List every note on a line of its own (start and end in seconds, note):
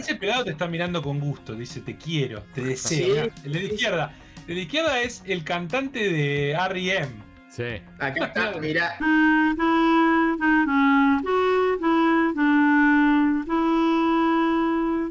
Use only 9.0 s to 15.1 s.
9.00 9.55 D#4
9.56 10.38 E4
10.38 10.65 D#4
10.65 11.21 C#4
11.22 11.78 F#4
11.79 12.33 E4
12.33 13.44 D4
13.46 15.11 E4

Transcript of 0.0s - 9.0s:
ese pelado te está mirando con gusto, dice te quiero, te deseo. El de la izquierda. De izquierda es el cantante de R.E.M. Sí. Acá está, Mira.